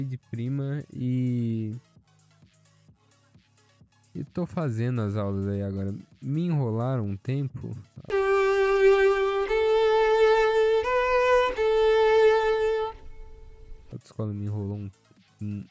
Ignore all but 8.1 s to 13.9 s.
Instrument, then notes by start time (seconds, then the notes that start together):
violin
8.10 G4
9.48 A4
10.83 B4
11.56 A4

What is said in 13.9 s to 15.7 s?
autoescola me enrolou um, um,